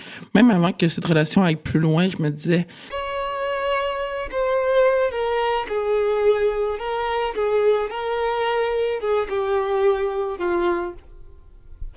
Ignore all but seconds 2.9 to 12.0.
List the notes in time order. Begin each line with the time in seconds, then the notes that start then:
2.90 C#5
4.31 C5
5.11 A#4
5.68 G#4
6.79 A#4
7.34 G#4
7.90 A#4
9.00 G#4
9.29 G4
10.38 F4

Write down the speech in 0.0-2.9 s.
Même avant que cette relation aille plus loin, je me disais,